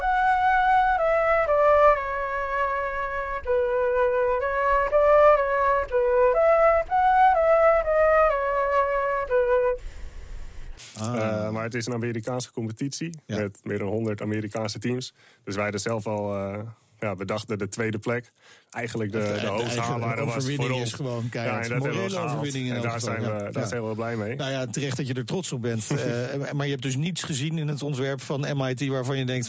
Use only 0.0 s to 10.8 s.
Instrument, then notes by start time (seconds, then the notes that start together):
flute
0.00 F#5
0.98 E5
1.47 D5
1.95 C#5
3.45 B4
4.40 C#5
4.91 D5
5.36 C#5
5.90 B4
6.34 E5
6.88 F#5
7.34 E5
7.84 D#5
8.29 C#5
9.29 B4